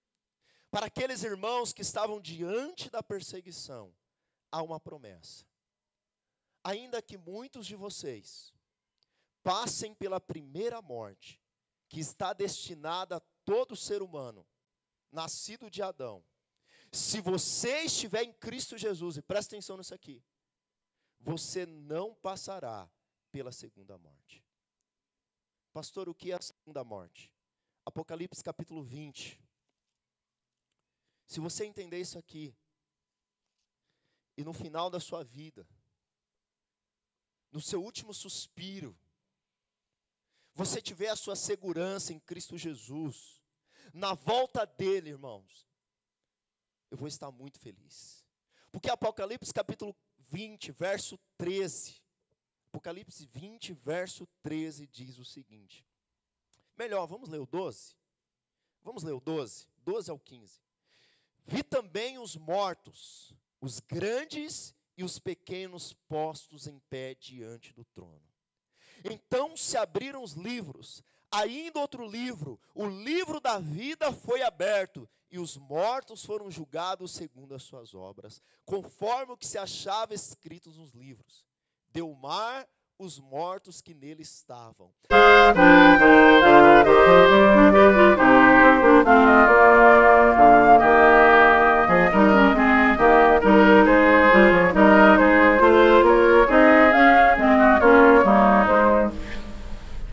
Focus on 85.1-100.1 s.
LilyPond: <<
  \new Staff \with { instrumentName = "flute" } { \time 4/4 \tempo 4 = 137 f''4 g''2 f''4 | dis''4 d''2 c''4~ | c''4 f''8 dis''8 d''2 | f''4 dis''2.~ |
dis''2. ais'4 | c''4. cis''8 dis''4 c''4~ | c''4 cis''4 dis''4 f''4 | dis''4 cis''2 c''4 | }
  \new Staff \with { instrumentName = "oboe" } { \time 4/4 c''4 b'4 c''4. b'8 | c''2 b'4 g'4~ | g'4 f'2.~ | f'4 g'2~ g'8 gis'8 |
ais'4 gis'4 g'4 ais'4 | gis'2 ais'4 gis'4 | c''4 ais'4 gis'2~ | gis'8 fis'8 f'4 dis'2 | }
  \new Staff \with { instrumentName = "clarinet" } { \time 4/4 gis'4 d'4 dis'4 f'4 | g'4. d'8 g'8 f'8 dis'4~ | dis'8 d'8 c'4 ais2~ | ais1 |
dis'8 cis'8 c'4 ais4 dis'4~ | dis'4 f'4 dis'2 | f'2 dis'4 cis'4 | c'4 cis'4 ais4 gis4 | }
  \new Staff \with { instrumentName = "bassoon" } { \time 4/4 gis4 f4 dis4 d4 | dis8 f8 g2 c4 | c'8 ais8 a4 ais2 | d4 dis2~ dis8 f8 |
g4 gis4 dis4 g4 | gis4 g8 f8 g4 gis4 | a4 ais4 c'4 cis'4 | gis4 ais4 g4 gis4 | }
>>